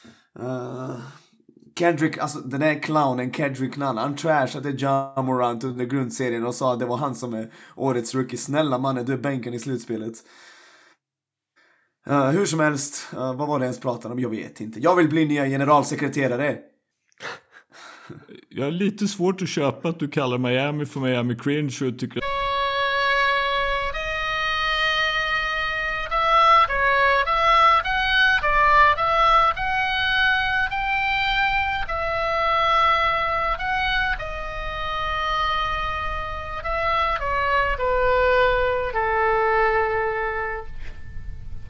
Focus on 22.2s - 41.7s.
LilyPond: \new Staff \with { instrumentName = "oboe" } { \time 4/4 \tempo 4 = 104 cis''2. dis''4~ | dis''2~ dis''8. e''4 cis''16~ | cis''8. e''4 fis''4 d''4 e''16~ | e''8. fis''2 g''4~ g''16~ |
g''8. e''2. fis''16~ | fis''8. dis''2.~ dis''16~ | dis''4 e''4 cis''4 b'4~ | b'4 a'2. | }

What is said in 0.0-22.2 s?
Uh, Kendrick, alltså den där clownen Kendrick Nunn, han trashade John Morant under grundserien och sa att det var han som är årets rookie. Snälla mannen, du är bänken i slutspelet. Uh, hur som helst, uh, vad var det ens pratade om? Jag vet inte. Jag vill bli nya generalsekreterare. Jag har lite svårt att köpa att du kallar Miami för Miami Cringe och tycker